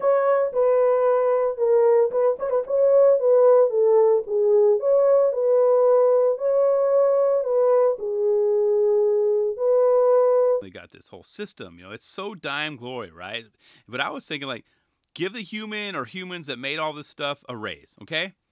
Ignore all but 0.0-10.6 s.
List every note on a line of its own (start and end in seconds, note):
0.00 0.52 C#5
0.53 1.57 B4
1.57 2.10 A#4
2.11 2.37 B4
2.39 2.50 C#5
2.50 2.63 B4
2.66 3.19 C#5
3.19 3.70 B4
3.70 4.23 A4
4.26 4.79 G#4
4.79 5.32 C#5
5.32 6.38 B4
6.38 7.44 C#5
7.44 7.97 B4
7.98 9.56 G#4
9.56 10.61 B4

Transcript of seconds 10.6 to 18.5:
They got this whole system. You know, it's so dime glory, right? But I was thinking like, give the human or humans that made all this stuff a raise, okay?